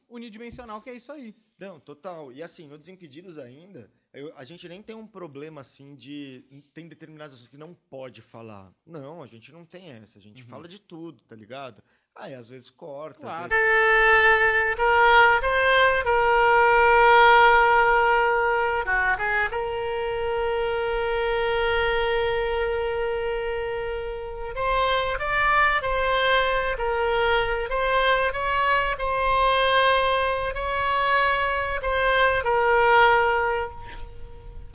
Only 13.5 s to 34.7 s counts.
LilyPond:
\new Staff \with { instrumentName = "oboe" } { \time 4/4 \tempo 4 = 95 a'2 ais'4 c''4 | ais'1~ | ais'8 fis'8 gis'8 ais'2~ ais'8~ | ais'1~ |
ais'4. c''4 d''4 c''8~ | c''4 ais'4. c''4 cis''8~ | cis''8 c''2~ c''8 cis''4~ | cis''4 c''4 ais'2 | }